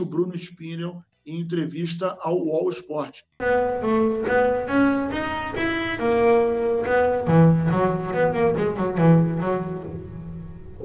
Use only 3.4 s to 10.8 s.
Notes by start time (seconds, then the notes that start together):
3.40 B3
3.82 A3
4.27 B3
4.67 C#4
5.11 D#4
5.56 E4
5.99 A#3
6.85 B3
7.27 E3
7.71 F#3
8.13 B3
8.33 A#3
8.56 G#3
8.76 F#3
8.97 E3
9.40 F#3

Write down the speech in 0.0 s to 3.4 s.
Bruno Spinel em entrevista ao Wall Sport.